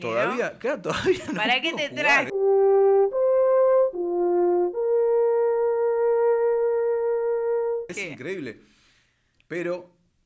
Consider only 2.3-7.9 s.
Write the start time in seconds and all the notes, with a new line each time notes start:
2.30 G4
3.11 C5
3.93 F4
4.73 A#4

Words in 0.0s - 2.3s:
todavía, no? claro, todavía no ¿Para qué te jugar, traje?